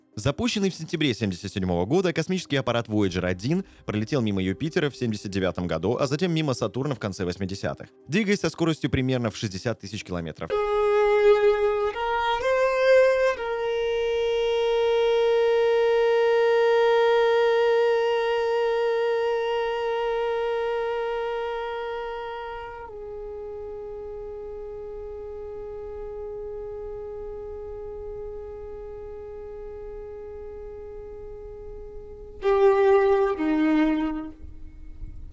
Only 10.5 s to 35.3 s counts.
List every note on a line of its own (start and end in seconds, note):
10.50 11.93 G#4
11.93 12.41 A#4
12.41 13.36 C5
13.37 22.89 A#4
22.89 32.41 G#4
32.42 33.36 G4
33.36 34.31 D#4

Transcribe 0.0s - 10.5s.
Запущенный в сентябре 1977 года космический аппарат Voyager 1 пролетел мимо Юпитера в 1979 году, а затем мимо Сатурна в конце 80-х, двигаясь со скоростью примерно в 60 тысяч километров